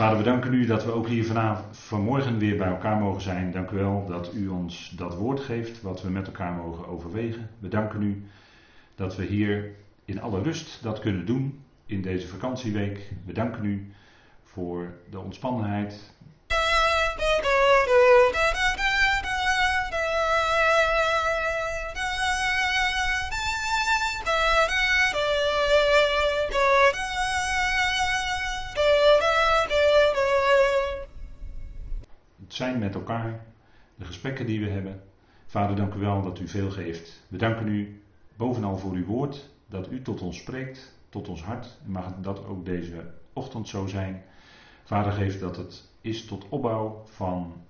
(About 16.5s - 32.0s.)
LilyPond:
\new Staff \with { instrumentName = "violin" } { \time 4/4 \tempo 4 = 132 e''4. dis''8 cis''4 b'4 | e''8 fis''8 g''4 fis''4. e''8~ | e''1 | fis''2. a''4~ |
a''4 e''4 fis''4 d''4~ | d''2 cis''4 fis''4~ | fis''2. d''4 | e''4 d''4 cis''2 | }